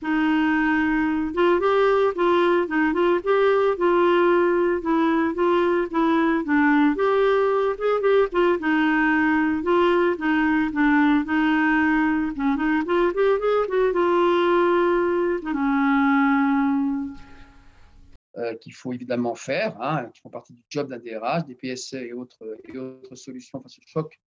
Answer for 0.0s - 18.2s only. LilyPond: \new Staff \with { instrumentName = "clarinet" } { \time 4/4 \tempo 4 = 112 dis'2~ dis'8 f'8 g'4 | f'4 dis'8 f'8 g'4 f'4~ | f'4 e'4 f'4 e'4 | d'4 g'4. gis'8 g'8 f'8 |
dis'2 f'4 dis'4 | d'4 dis'2 cis'8 dis'8 | f'8 g'8 gis'8 fis'8 f'2~ | f'8. dis'16 cis'2. | }